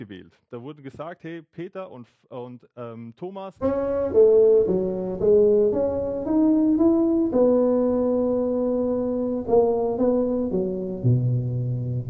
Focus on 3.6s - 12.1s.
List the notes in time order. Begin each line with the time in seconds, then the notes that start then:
3.61 C#4
4.13 A3
4.67 F#3
5.20 G#3
5.72 C#4
6.25 D#4
6.78 E4
7.32 B3
9.47 A#3
9.98 B3
10.51 F#3
11.03 B2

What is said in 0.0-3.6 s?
gewählt. Da wurde gesagt, hey, Peter und, und ähm, Thomas,